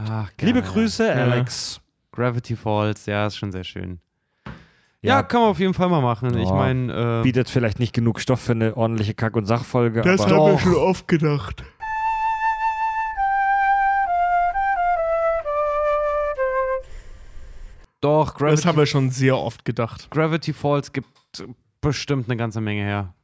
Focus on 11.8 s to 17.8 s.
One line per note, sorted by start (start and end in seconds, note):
11.80 13.16 A5
13.16 14.06 G5
14.06 14.52 F5
14.53 14.76 G5
14.76 14.96 F5
14.96 15.42 E5
15.44 16.35 D5
16.36 16.82 C5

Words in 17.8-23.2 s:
Doch, Das Gravity, haben wir schon sehr oft gedacht. Gravity Falls gibt bestimmt eine ganze Menge her.